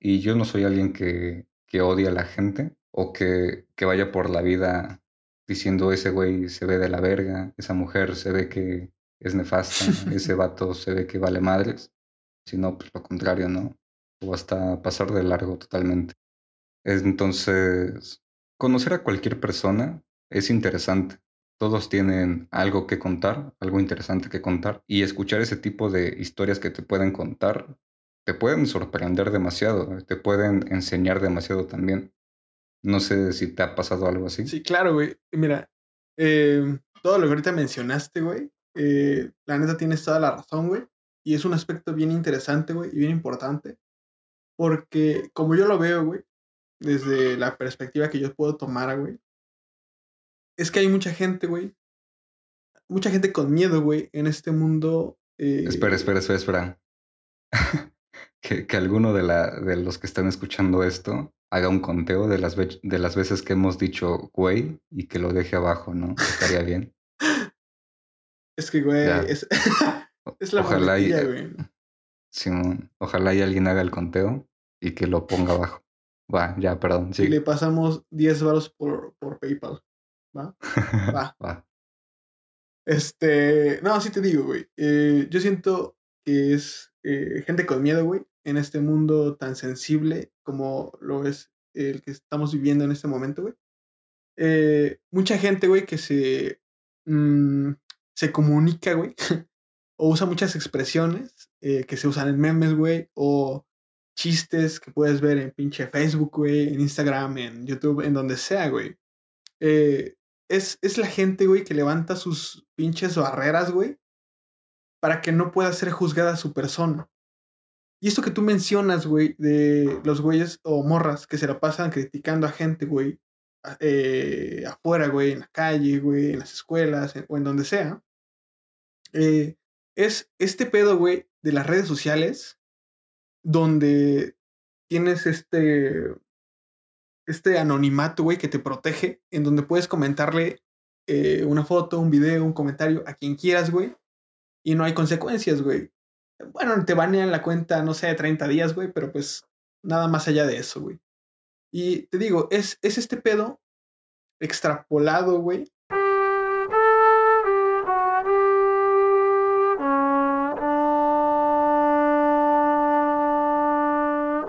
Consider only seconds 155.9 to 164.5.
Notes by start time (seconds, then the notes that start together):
155.91 G4
156.71 A4
157.44 G4
157.86 F#4
158.24 G4
159.78 C#4
160.57 D4